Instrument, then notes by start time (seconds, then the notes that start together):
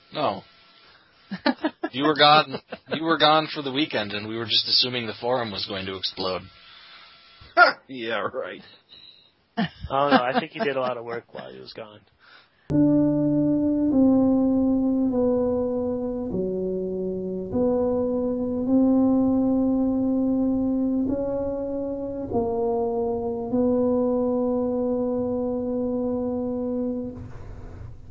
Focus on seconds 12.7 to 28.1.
tuba
12.70 D4
13.91 C4
15.10 B3
16.31 F#3
17.52 B3
18.66 C4
21.08 C#4
22.32 A#3
23.51 B3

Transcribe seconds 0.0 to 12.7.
No. You were gone. You were gone for the weekend, and we were just assuming the forum was going to explode. yeah, right. oh no, I think he did a lot of work while he was gone.